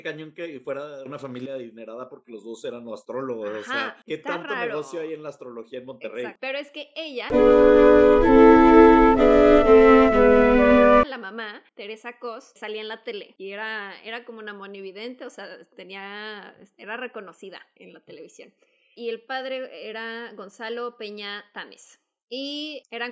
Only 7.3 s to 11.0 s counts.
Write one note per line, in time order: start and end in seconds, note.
7.30 8.25 B3
7.30 8.21 D4
7.30 8.25 G#4
7.30 8.24 B4
8.21 9.18 C4
8.21 9.14 E4
8.21 9.16 A4
9.16 9.64 B3
9.16 9.64 D4
9.16 9.62 G#4
9.16 10.56 E5
9.62 10.10 A3
9.62 10.11 C4
9.62 10.09 A4
10.10 11.03 G#3
10.10 11.03 B3
10.10 11.03 B4
10.57 11.03 D5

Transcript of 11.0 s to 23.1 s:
la mamá, Teresa Cos, salía en la tele y era, era como una monividente, o sea, tenía, era reconocida en la televisión. Y el padre era Gonzalo Peña Tames. Y eran